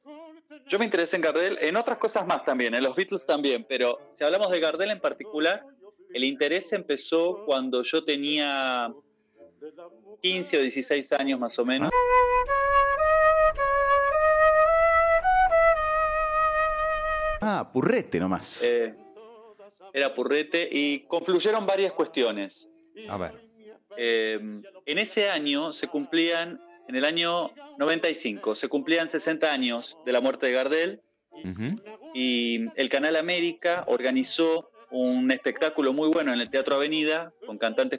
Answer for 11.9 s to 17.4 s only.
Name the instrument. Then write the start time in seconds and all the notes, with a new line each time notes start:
flute
11.90 B4
12.47 C#5
12.97 D#5
13.57 C#5
14.11 D#5
14.65 E5
15.22 F#5
15.49 E5
15.74 D#5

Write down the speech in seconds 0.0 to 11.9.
Yo me interesé en Gardel, en otras cosas más también, en los Beatles también, pero si hablamos de Gardel en particular, el interés empezó cuando yo tenía 15 o 16 años más o menos.